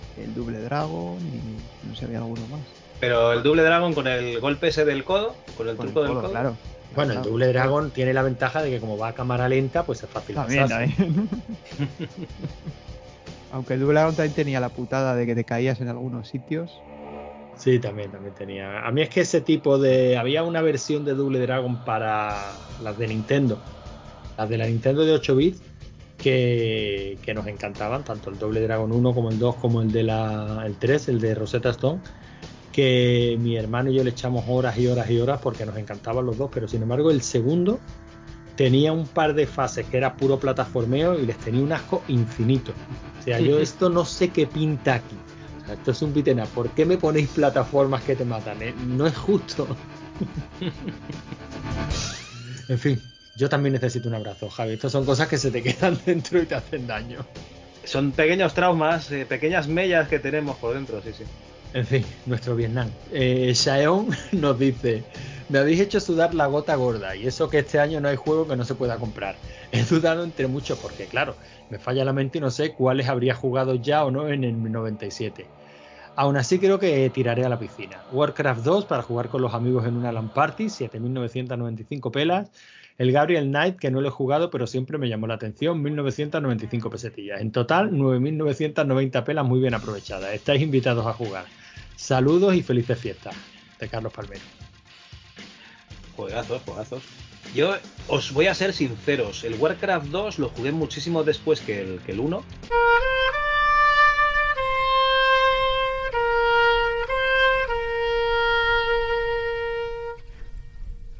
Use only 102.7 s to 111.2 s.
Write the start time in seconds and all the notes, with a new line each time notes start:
102.70 A#4
103.00 C5
103.31 D5
104.56 C5
106.12 A#4
107.08 C5
107.68 A#4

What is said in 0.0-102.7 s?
el Double Dragon y no sé, había alguno más. Pero el Double Dragon con el golpe ese del codo, con el Con el truco del codo, claro. Bueno, el Claro. Double Dragon tiene la ventaja de que como va a cámara lenta, pues es fácil También, pasarse. también. Aunque el Double Dragon también tenía la putada de que te caías en algunos sitios. Sí, también, también tenía. A mí es que ese tipo de. Había una versión de Double Dragon para las de Nintendo. Las de la Nintendo de 8 bits. Que, que nos encantaban, tanto el Double Dragon 1 como el 2, como el de la, el 3, el de Rosetta Stone. Que mi hermano y yo le echamos horas y horas y horas porque nos encantaban los dos, pero sin embargo, el segundo tenía un par de fases que era puro plataformeo y les tenía un asco infinito. O sea, yo esto no sé qué pinta aquí. O sea, esto es un bitena. ¿Por qué me ponéis plataformas que te matan? eh? No es justo. en fin, yo también necesito un abrazo, Javi. Estas son cosas que se te quedan dentro y te hacen daño. Son pequeños traumas, eh, pequeñas mellas que tenemos por dentro, sí, sí. En fin, nuestro Vietnam. Eh, Shaeon nos dice: Me habéis hecho sudar la gota gorda, y eso que este año no hay juego que no se pueda comprar. He dudado entre muchos, porque claro, me falla la mente y no sé cuáles habría jugado ya o no en el 97. Aún así, creo que tiraré a la piscina. Warcraft 2 para jugar con los amigos en una LAN party, 7.995 pelas. El Gabriel Knight, que no lo he jugado, pero siempre me llamó la atención, 1.995 pesetillas. En total, 9.990 pelas muy bien aprovechadas. Estáis invitados a jugar. Saludos y felices fiestas. De Carlos Palmero. Juegazos, juegazos. Yo os voy a ser sinceros, el Warcraft 2 lo jugué muchísimo después que el, que el 1,